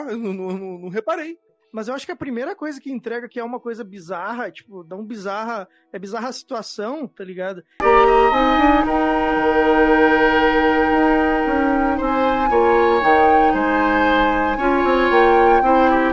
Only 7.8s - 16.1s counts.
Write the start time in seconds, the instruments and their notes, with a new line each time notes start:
7.80 bassoon A#3, clarinet G4, oboe D5, flute A#5
8.06 oboe D#5
8.31 bassoon C4, clarinet D#4, flute G#5
8.57 bassoon D4
8.85 bassoon D#4, oboe A#4, flute G5
9.36 bassoon D#3
10.90 bassoon D#4
11.46 bassoon C#4
11.97 bassoon C4, oboe C5, flute G#5
12.49 bassoon A#3, clarinet F4, oboe C#5
13.00 bassoon D#3, clarinet D#4, flute G5
13.53 bassoon G#3, oboe C5, flute G#5
14.57 bassoon C#4, clarinet F4, oboe C#5
14.84 bassoon C4
15.09 bassoon A#3, flute G5
15.61 bassoon C4, clarinet E4, oboe C5
15.90 oboe G4